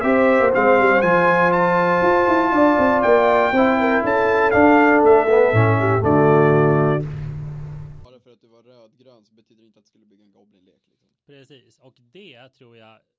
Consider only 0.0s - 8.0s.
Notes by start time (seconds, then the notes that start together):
0.00 C4 G4 C5 E5
0.40 A#3
0.52 G#3 C4 F5
0.78 G3
1.01 F3 F4 G#5
1.51 A5
2.01 F4
2.27 E4
2.52 D4 D5
2.78 C4
3.01 A#3 G5
3.52 C4 E4 C5
3.79 A#4
4.03 C#4 A4 A5
4.50 D4 F5
5.02 A3 E5
5.28 B3
5.52 A2 C#4
5.79 G4
6.00 D3 A3 F#4 D5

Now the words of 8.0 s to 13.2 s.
bara för att du var rödgrön så betyder det inte att du skulle bygga en Goblin-lek liksom. Precis, och det tror jag